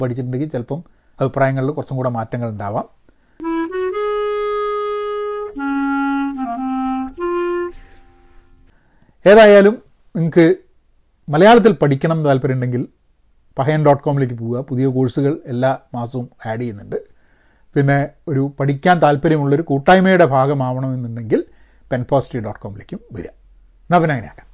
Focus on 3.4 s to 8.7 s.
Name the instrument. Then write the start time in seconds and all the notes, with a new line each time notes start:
clarinet
3.40 E4
3.69 F#4
3.91 G#4
5.55 C#4
6.34 C4
6.44 A#3
6.55 C4
7.17 F4